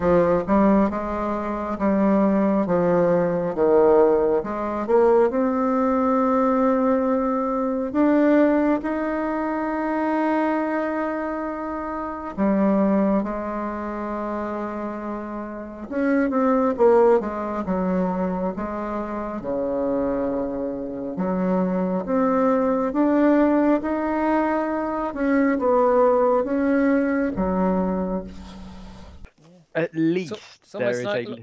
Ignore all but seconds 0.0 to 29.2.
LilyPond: \new Staff \with { instrumentName = "bassoon" } { \time 4/4 \tempo 4 = 68 f8 g8 gis4 g4 f4 | dis4 gis8 ais8 c'2~ | c'4 d'4 dis'2~ | dis'2 g4 gis4~ |
gis2 cis'8 c'8 ais8 gis8 | fis4 gis4 cis2 | fis4 c'4 d'4 dis'4~ | dis'8 cis'8 b4 cis'4 fis4 | }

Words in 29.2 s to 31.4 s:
At least so, it's, almost like, a...